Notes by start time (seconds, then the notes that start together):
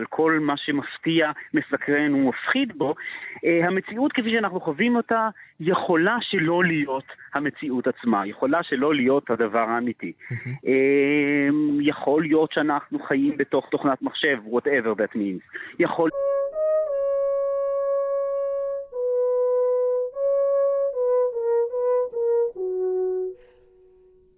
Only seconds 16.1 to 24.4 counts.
16.10 C#5
16.52 D#5
16.86 C#5
18.92 B4
20.13 C#5
20.93 B4
21.32 A#4
21.70 B4
22.12 A#4
22.55 F#4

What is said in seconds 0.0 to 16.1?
על כל מה שמפתיע, מסקרן ומפחיד בו, אה, המציאות כפי שאנחנו חווים אותה יכולה שלא להיות המציאות עצמה, יכולה שלא להיות הדבר האמיתי. אה, יכול להיות שאנחנו חיים בתוך תוכנת מחשב, whatever that means. יכול